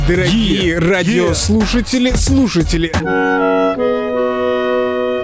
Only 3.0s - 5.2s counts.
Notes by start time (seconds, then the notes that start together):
3.00 F#3 C#4 A#4 F#5
3.39 E5
3.75 B3 G#4 B4 D#5
4.13 F#4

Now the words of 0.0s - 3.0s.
дорогие радиослушатели, слушатели